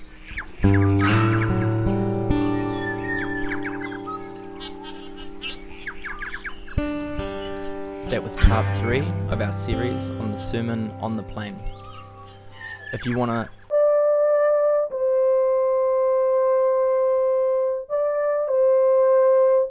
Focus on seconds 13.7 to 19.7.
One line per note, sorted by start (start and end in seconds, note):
13.70 14.90 D5
14.91 17.89 C5
17.89 18.48 D5
18.48 19.68 C5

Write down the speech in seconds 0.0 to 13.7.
That was part three of our series on the Sermon on the Plain. If you want to